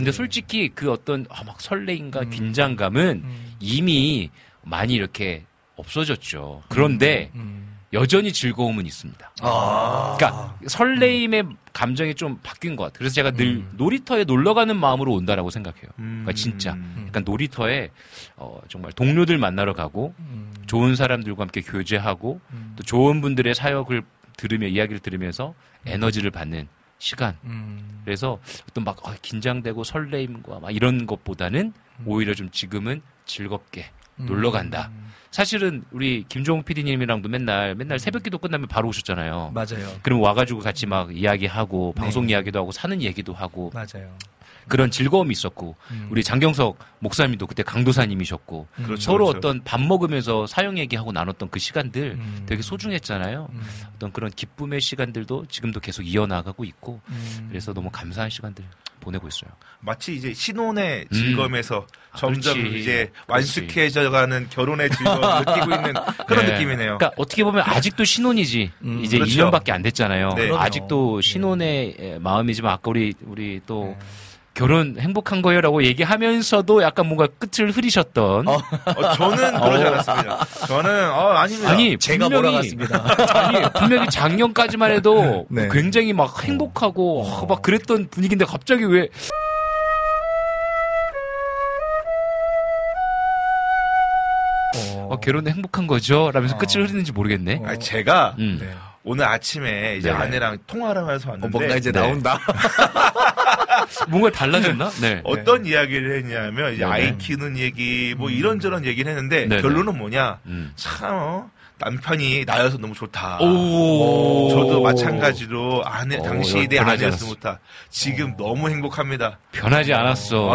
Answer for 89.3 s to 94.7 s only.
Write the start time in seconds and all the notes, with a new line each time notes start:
89.30 D#5
90.20 E5
91.12 C#5
91.78 D#5
92.04 E5
92.94 F#5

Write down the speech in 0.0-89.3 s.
근데 솔직히 그 어떤 아, 막 설레임과 음. 긴장감은 음. 이미 많이 이렇게 없어졌죠. 그런데 음. 여전히 즐거움은 있습니다. 아. 그러니까 설레임의 감정이 좀 바뀐 것 같아요. 그래서 제가 늘 놀이터에 놀러 가는 마음으로 온다라고 생각해요. 그러니까 진짜. 약간 놀이터에 어, 정말 동료들 만나러 가고 음. 좋은 사람들과 함께 교제하고 음. 또 좋은 분들의 사역을 들으며 이야기를 들으면서 에너지를 받는 시간. 음. 그래서 어떤 막 아, 긴장되고 설레임과 막 이런 것보다는 오히려 좀 지금은 즐겁게 놀러 간다. 사실은 우리 김종욱 PD님이랑도 맨날 맨날 새벽기도 끝나면 바로 오셨잖아요. 맞아요. 그럼 와가지고 같이 막 이야기하고 네. 방송 이야기도 하고 사는 얘기도 하고 맞아요. 그런 즐거움이 있었고 음. 우리 장경석 목사님도 그때 강도사님이셨고 그렇죠, 서로 그렇죠. 어떤 밥 먹으면서 사용 얘기하고 나눴던 그 시간들 음. 되게 소중했잖아요. 음. 어떤 그런 기쁨의 시간들도 지금도 계속 이어나가고 있고 음. 그래서 너무 감사한 시간들 보내고 있어요. 마치 이제 신혼의 즐거움에서 아, 점점 그렇지. 이제. 완숙해져가는 결혼의 즐거움을 느끼고 있는 그런 네. 느낌이네요. 그러니까 어떻게 보면 아직도 신혼이지 음. 이제 그렇죠. 2년밖에 안 됐잖아요. 네. 그럼요. 아직도 신혼의 에, 마음이지만 아까 우리 우리 또 결혼 행복한 거예요라고 얘기하면서도 약간 뭔가 끝을 흐리셨던 어. 어, 저는 그러지 않았습니다. 저는 어, 아닙니다. 아니 제가 분명히 몰아갔습니다. 아니 분명히 작년까지만 해도 네. 굉장히 막 행복하고 어, 막 그랬던 분위기인데 갑자기 왜